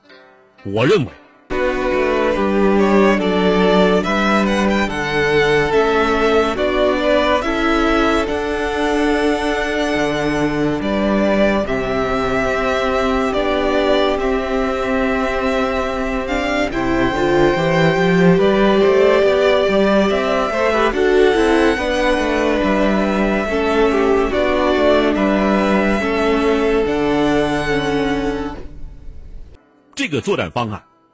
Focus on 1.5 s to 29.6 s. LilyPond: <<
  \new Staff \with { instrumentName = "violin" } { \time 4/4 \tempo 4 = 71 b'4. cis''8 d''4 e''8 fis''16 g''16 | fis''4 e''4 d''4 e''4 | fis''2. d''4 | e''2 d''4 e''4~ |
e''4. f''8 g''2 | d''2 e''4 fis''4~ | fis''4 e''2 d''4 | e''2 fis''2 | }
  \new Staff \with { instrumentName = "violin" } { \time 4/4 fis'4 g'4 a'4 b'4 | a'2 fis'8 b'8 a'4~ | a'2. b'4 | g'1~ |
g'2 c''2 | b'8 c''8 d''4. c''16 b'16 a'4 | b'2 a'8 g'8 fis'4 | b'4 a'2. | }
  \new Staff \with { instrumentName = "viola" } { \time 4/4 d'1~ | d'4 cis'4 d'4 e'4 | d'1 | c'2 d'4 c'4~ |
c'4. d'8 e'8 f'8 g'4~ | g'2~ g'8 a'16 g'16 fis'8 e'8 | d'2 cis'4 d'4~ | d'4 cis'4 d'4 cis'4 | }
  \new Staff \with { instrumentName = "cello" } { \time 4/4 b8 a8 g4 fis4 g4 | d4 a4 b4 cis'4 | d'2 d4 g4 | c4 c'4 b4 c'4~ |
c'2 c8 d8 e8 f8 | g8 a8 b8 g8 c'8 a8 d'8 c'8 | b8 a8 g4 a4 b8 a8 | g4 a4 d2 | }
>>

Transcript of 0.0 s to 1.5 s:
：“我认为，